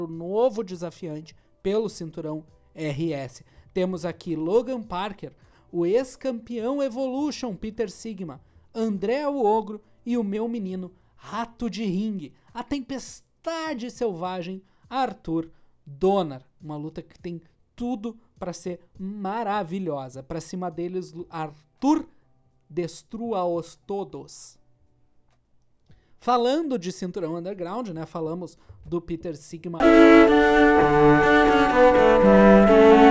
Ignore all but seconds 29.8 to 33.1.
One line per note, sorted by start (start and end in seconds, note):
29.80 30.27 C#4
29.80 30.27 E4
29.80 31.71 A4
29.80 30.28 E5
30.27 30.75 D4
30.27 32.65 D4
30.27 32.19 F#5
30.81 31.22 D3
31.22 31.46 D4
31.48 31.70 C#4
31.70 31.94 B3
31.70 32.65 B4
31.97 32.20 A3
32.22 32.67 G3
32.22 32.91 E5
32.65 33.10 A3
32.65 33.10 C#4
32.65 33.10 A4
32.91 33.10 F#5